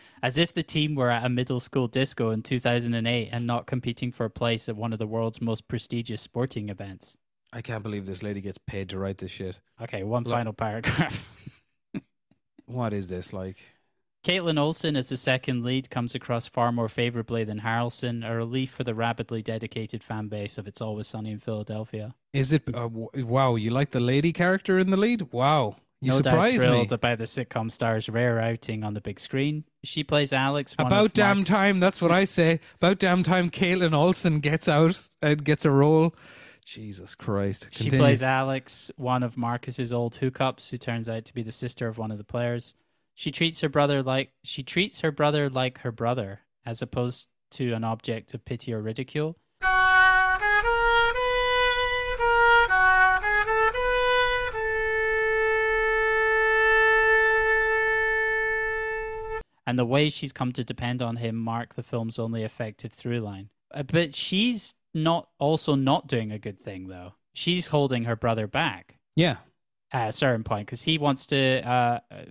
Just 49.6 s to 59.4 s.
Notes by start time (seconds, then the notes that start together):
49.61 F#4
50.40 G#4
50.63 A#4
51.14 B4
52.18 A#4
52.68 F#4
53.21 G#4
53.45 A4
53.73 B4
54.53 A4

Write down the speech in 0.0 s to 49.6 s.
As if the team were at a middle school disco in 2008 and not competing for a place at one of the world's most prestigious sporting events. I can't believe this lady gets paid to write this shit. Okay, one Like- final paragraph. What is this like? Kaitlin Olson as the second lead comes across far more favorably than Harrelson, a relief for the rapidly dedicated fan base of It's Always Sunny in Philadelphia. Is it? Uh, wow, you like the lady character in the lead? Wow, you no doubt surprised me. thrilled about the sitcom star's rare outing on the big screen. She plays Alex. About damn Mark- time, that's what I say. About damn time, Kaitlin Olson gets out and gets a role. Jesus Christ! She plays Alex, one of Marcus's old hookups, who turns out to be the sister of one of the players. She treats her brother like she treats her brother like her brother, as opposed to an object of pity or ridicule.